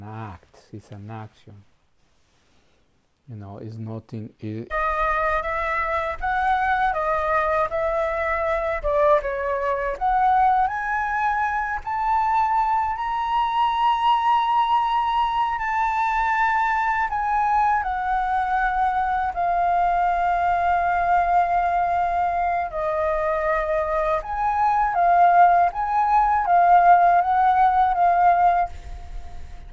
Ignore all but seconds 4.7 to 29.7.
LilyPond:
\new Staff \with { instrumentName = "flute" } { \time 4/4 \tempo 4 = 80 dis''4 e''4 fis''4 dis''4 | e''4. d''8 cis''4 fis''4 | gis''4. a''4. ais''4~ | ais''2~ ais''8 a''4.~ |
a''8 gis''4 fis''2 f''8~ | f''1 | dis''2 gis''4 f''4 | gis''4 f''4 fis''4 f''4 | }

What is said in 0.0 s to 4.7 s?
act. It's an action you know it's nothing it,